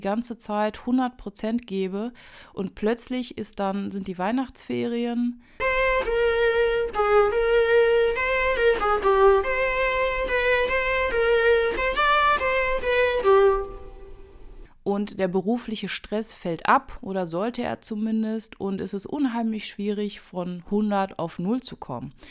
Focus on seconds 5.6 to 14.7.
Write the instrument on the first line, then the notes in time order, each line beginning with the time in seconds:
viola
5.60 C5
6.05 A#4
6.94 G#4
7.31 A#4
8.15 C5
8.56 A#4
8.80 G#4
9.02 G4
9.43 C5
10.28 B4
10.68 C5
11.11 A#4
11.77 C5
11.95 D5
12.39 C5
12.82 B4
13.23 G4